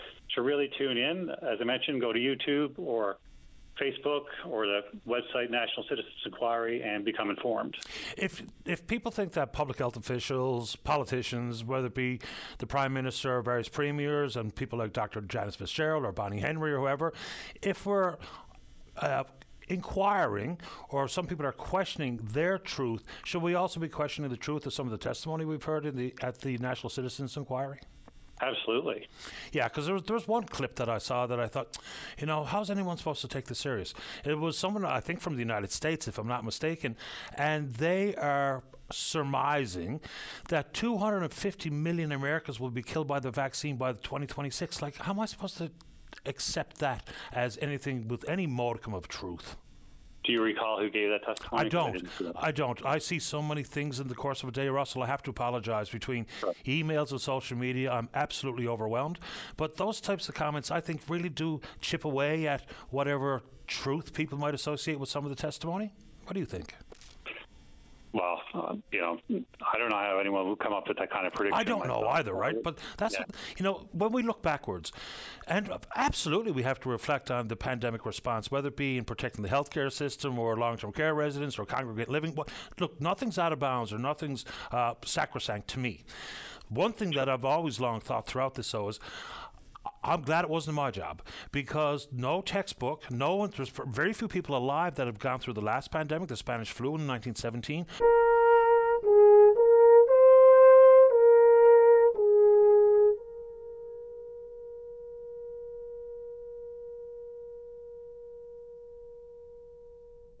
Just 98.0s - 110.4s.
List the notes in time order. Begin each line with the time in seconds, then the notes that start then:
98.00 A#4
99.03 G#4
99.55 A#4
100.07 C5
101.10 A#4
102.14 G#4
103.17 A#4